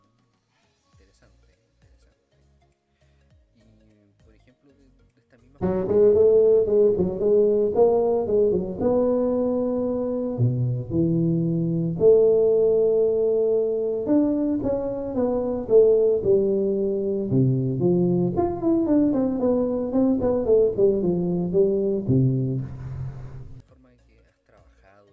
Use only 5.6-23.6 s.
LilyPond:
\new Staff \with { instrumentName = "tuba" } { \time 4/4 \tempo 4 = 113 fis8 gis8 a4 gis8 fis8 gis4 | ais4 gis8 fis8 b2~ | b4 b,4 e2 | a1 |
d'4 cis'4 b4 a4 | g2 c4 f4 | f'8 e'8 d'8 c'8 b4 c'8 b8 | a8 g8 f4 g4 c4 | }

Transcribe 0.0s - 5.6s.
Interesante, interesante. Y, por ejemplo, de, esta misma